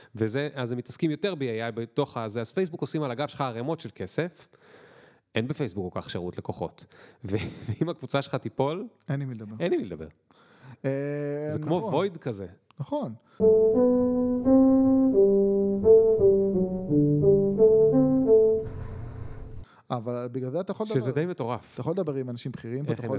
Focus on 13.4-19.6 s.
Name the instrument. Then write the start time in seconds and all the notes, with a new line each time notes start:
tuba
13.40 A3
13.74 B3
14.44 C4
15.12 G3
15.83 A3
16.18 G3
16.53 F#3
16.88 D3
17.21 G3
17.57 A3
17.92 C4
18.26 A3